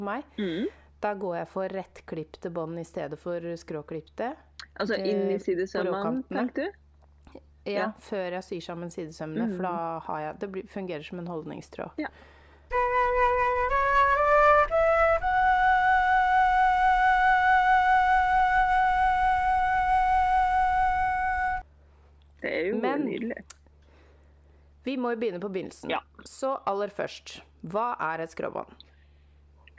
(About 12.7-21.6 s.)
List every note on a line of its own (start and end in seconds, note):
12.71 13.69 B4
13.69 14.16 C#5
14.16 14.65 D5
14.70 15.19 E5
15.20 21.62 F#5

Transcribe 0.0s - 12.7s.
meg. Mm. Da går jeg for rettklipte bånd i stedet for skråklipte. Altså Eh, inn i sidesømmene, tenkte du? Ja, Ja. før jeg syr sammen sidesømmene, for da har jeg Det fungerer som en holdningstråd.